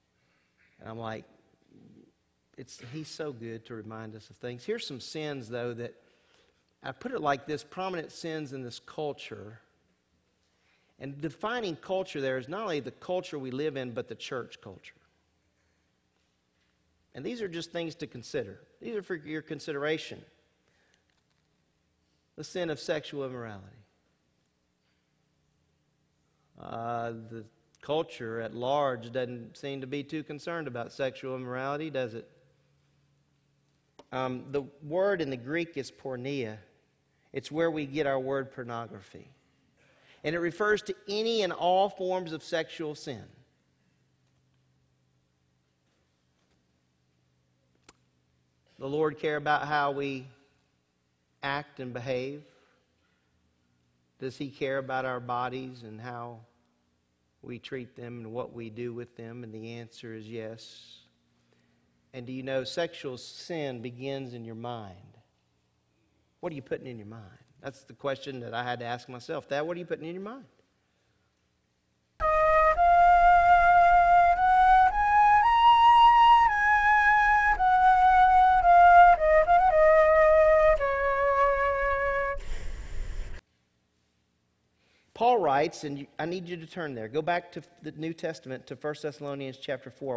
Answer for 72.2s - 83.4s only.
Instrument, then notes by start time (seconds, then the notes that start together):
flute
72.20 D#5
72.76 F5
74.35 F#5
74.90 G#5
75.42 A#5
76.48 G#5
77.57 F#5
78.62 F5
79.17 D#5
79.46 F5
79.58 F#5
79.70 D#5
80.78 C#5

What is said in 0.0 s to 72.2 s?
and I'm like, it's He's so good to remind us of things. Here's some sins though that I put it like this: prominent sins in this culture. And defining culture there is not only the culture we live in, but the church culture. And these are just things to consider. These are for your consideration. The sin of sexual immorality. Uh, the culture at large doesn't seem to be too concerned about sexual immorality, does it? Um, the word in the Greek is porneia. It's where we get our word pornography. And it refers to any and all forms of sexual sin. The Lord care about how we act and behave? Does He care about our bodies and how we treat them and what we do with them? And the answer is yes. And do you know sexual sin begins in your mind? What are you putting in your mind? That's the question that I had to ask myself. Thad, what are you putting in your mind?